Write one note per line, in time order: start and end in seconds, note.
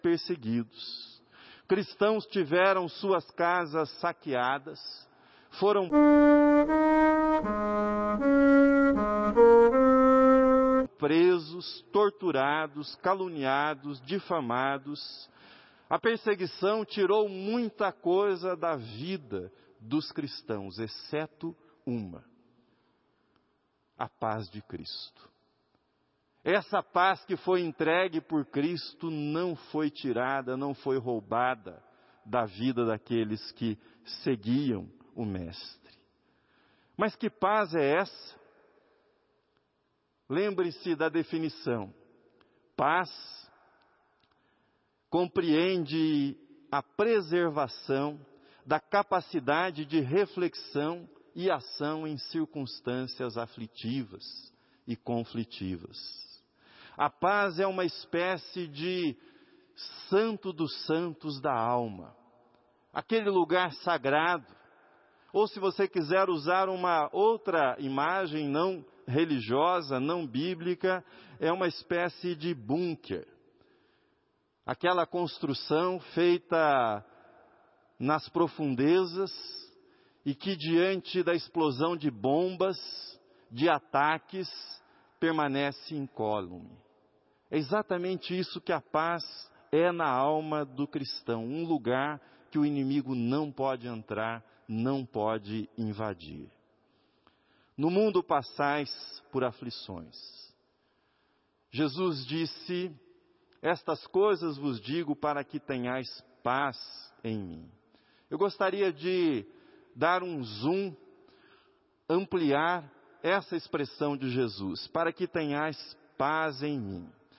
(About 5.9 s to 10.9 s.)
5.90 6.66 D4
6.66 7.42 D#4
7.43 8.18 G#3
8.18 8.94 C#4
8.94 9.32 G#3
9.35 9.70 A#3
9.70 10.84 C4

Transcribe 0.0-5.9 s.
perseguidos. Cristãos tiveram suas casas saqueadas, foram